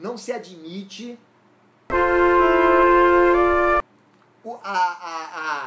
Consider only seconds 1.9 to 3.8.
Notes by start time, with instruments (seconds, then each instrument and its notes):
1.90 clarinet F4, bassoon F4, oboe A4, flute C5
2.39 bassoon E4
2.85 bassoon F4
3.33 flute D5